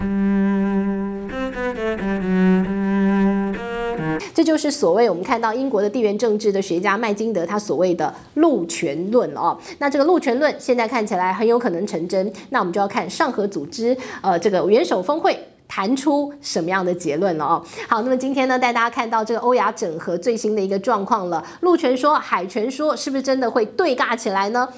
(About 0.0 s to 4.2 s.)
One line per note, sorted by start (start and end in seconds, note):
0.00 1.29 G3
1.31 1.53 C4
1.54 1.76 B3
1.76 1.98 A3
2.00 2.20 G3
2.20 2.64 F#3
2.65 3.53 G3
3.56 3.98 A#3
3.98 4.20 D#3